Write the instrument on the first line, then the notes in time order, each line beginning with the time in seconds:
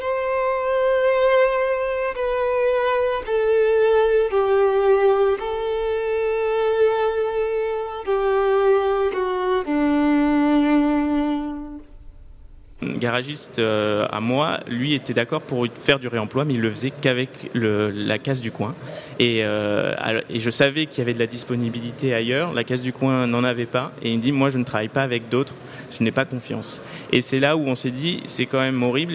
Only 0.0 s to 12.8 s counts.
violin
0.00 C5
2.15 B4
3.26 A4
4.31 G4
5.39 A4
8.05 G4
9.13 F#4
9.64 D4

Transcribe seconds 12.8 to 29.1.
garagiste à moi lui était d'accord pour faire du réemploi, mais il le faisait qu'avec la casse du coin. Et, euh, et je savais qu'il y avait de la disponibilité ailleurs. La casse du coin n'en avait pas. Et il me dit, moi, je ne travaille pas avec d'autres. Je n'ai pas confiance. Et c'est là où on s'est dit, c'est quand même horrible.